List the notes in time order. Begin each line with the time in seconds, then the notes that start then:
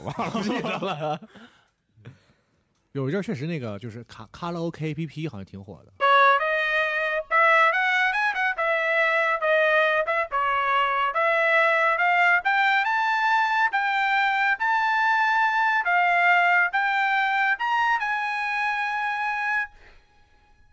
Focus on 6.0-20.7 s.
6.00 C#5
6.39 D#5
7.30 E5
7.72 F#5
8.12 G#5
8.34 F#5
8.57 E5
9.40 D#5
10.06 E5
10.31 C#5
11.14 E5
11.98 F5
12.44 G5
12.85 A5
13.72 G5
14.59 A5
15.84 F5
16.72 G5
17.58 A#5
17.99 G#5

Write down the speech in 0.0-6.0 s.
忘了不记得了 有一阵儿确实那个就是卡卡拉 OK APP 好像挺火